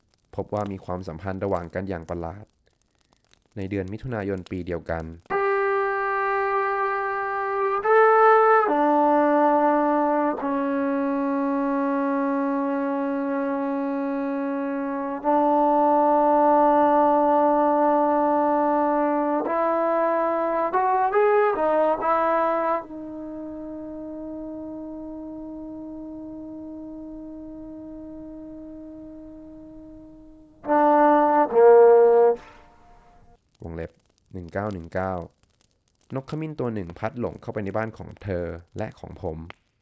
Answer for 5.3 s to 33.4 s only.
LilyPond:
\new Staff \with { instrumentName = "trombone" } { \time 4/4 \tempo 4 = 71 g'2. a'4 | d'2 cis'2~ | cis'2.~ cis'8. d'16~ | d'1~ |
d'8. e'4. fis'8 gis'8 dis'8 e'16~ | e'8. dis'2.~ dis'16~ | dis'1~ | dis'2 d'4 ais4 | }